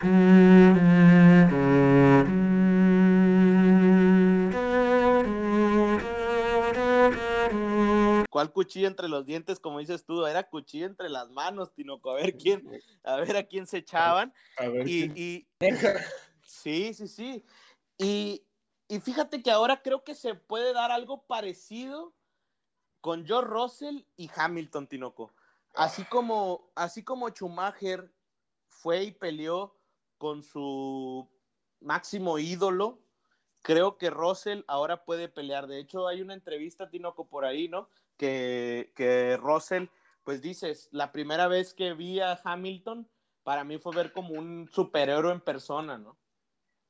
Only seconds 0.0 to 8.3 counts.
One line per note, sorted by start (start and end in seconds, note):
0.02 0.74 F#3
0.74 1.49 F3
1.50 2.25 C#3
2.27 4.52 F#3
4.52 5.25 B3
5.25 6.00 G#3
6.00 6.74 A#3
6.74 7.12 B3
7.14 7.50 A#3
7.50 8.25 G#3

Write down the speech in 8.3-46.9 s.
¿Cuál cuchillo entre los dientes, como dices tú? Era cuchillo entre las manos, Tinoco. A ver quién, a ver a quién se echaban. A ver Y, quién- y- sí, sí, sí. Y, y fíjate que ahora creo que se puede dar algo parecido con George Russell y Hamilton, Tinoco. Así como, así como Schumacher fue y peleó con su máximo ídolo, creo que Russell ahora puede pelear. De hecho, hay una entrevista, Tinoco, por ahí, ¿no? Que, que Russell, pues dices, la primera vez que vi a Hamilton, para mí fue ver como un superhéroe en persona, ¿no?